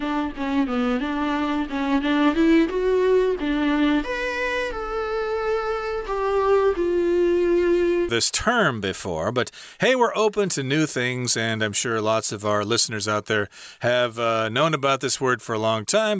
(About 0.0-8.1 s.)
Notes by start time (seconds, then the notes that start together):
0.00 D4
0.36 C#4
0.67 B3
1.00 D4
1.69 C#4
2.01 D4
2.34 E4
2.68 F#4
3.40 D4
4.04 B4
4.71 A4
6.06 G4
6.75 F4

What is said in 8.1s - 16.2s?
this term before. But hey, we're open to new things, and I'm sure lots of our listeners out there have uh, known about this word for a long time.